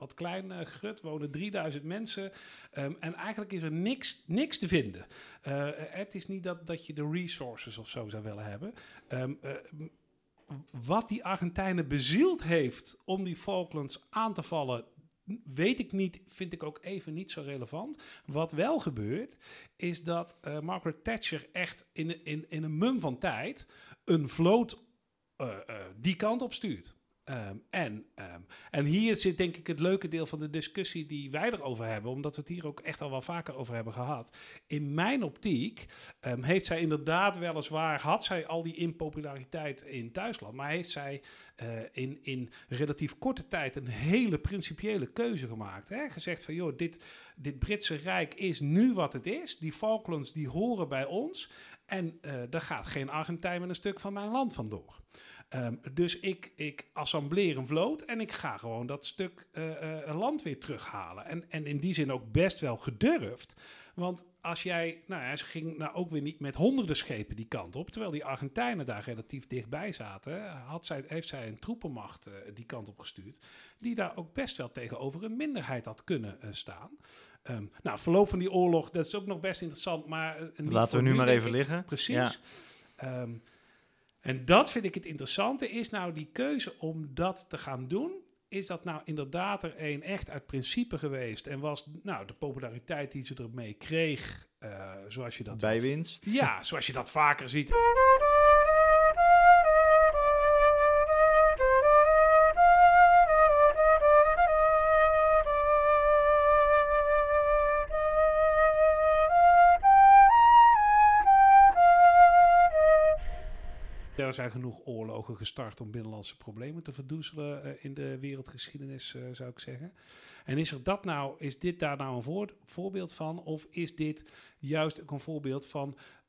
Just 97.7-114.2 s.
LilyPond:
\new Staff \with { instrumentName = "flute" } { \time 4/4 \tempo 4 = 124 ais'8 c''8 d''4 dis''4 f''4 | dis''4 d''2 dis''4 | c''8 d''8 dis''4 f''4. dis''8 | d''8 dis''8 d''8 dis''16 f''16 dis''2 |
d''1~ | d''4 dis''2. | f''4 g''4 ais''4 gis''4 | g''4 f''2 dis''4 | }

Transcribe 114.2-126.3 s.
Er zijn genoeg oorlogen gestart om binnenlandse problemen te verdoezelen uh, in de wereldgeschiedenis, uh, zou ik zeggen. En is, er dat nou, is dit daar nou een voor, voorbeeld van? Of is dit juist ook een voorbeeld van